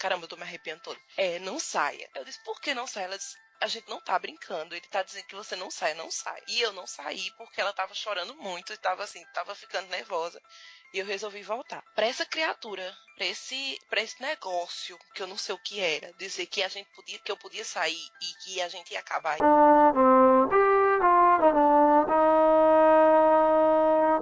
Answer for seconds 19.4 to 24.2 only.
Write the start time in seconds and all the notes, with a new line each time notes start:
19.40 D4
19.94 C4
20.51 G4
21.01 F4
21.40 D#4
21.53 D4
22.08 D#4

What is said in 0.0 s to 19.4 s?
Caramba, eu tô me arrepiando todo. É, não saia. Eu disse: Por que não saia? Ela disse: a gente não tá brincando. Ele tá dizendo que você não sai, não sai. E eu não saí porque ela tava chorando muito e tava assim, tava ficando nervosa. E eu resolvi voltar. Para essa criatura, para esse, para esse negócio que eu não sei o que era, dizer que a gente podia, que eu podia sair e que a gente ia acabar